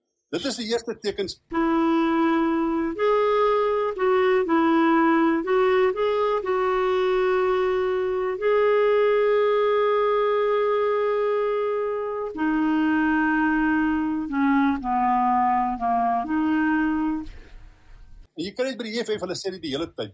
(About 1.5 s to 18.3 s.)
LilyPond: \new Staff \with { instrumentName = "clarinet" } { \time 4/4 \tempo 4 = 122 e'2. gis'4~ | gis'4 fis'4 e'2 | fis'4 gis'4 fis'2~ | fis'2 gis'2~ |
gis'1~ | gis'2 dis'2~ | dis'2 cis'4 b4~ | b4 ais4 dis'2 | }